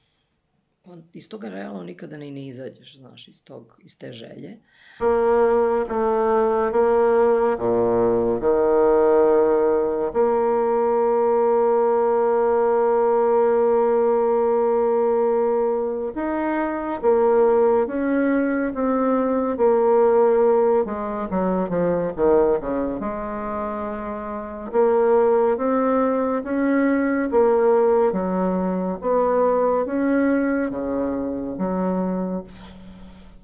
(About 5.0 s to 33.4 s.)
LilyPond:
\new Staff \with { instrumentName = "bassoon" } { \time 4/4 \tempo 4 = 70 ais4 a4 ais4 ais,4 | dis2 ais2~ | ais1~ | ais4 dis'4 ais4 cis'4 |
c'4 ais4. gis8 fis8 f8 | dis8 cis8 gis2 ais4 | c'4 cis'4 ais4 fis4 | b4 cis'4 cis4 fis4 | }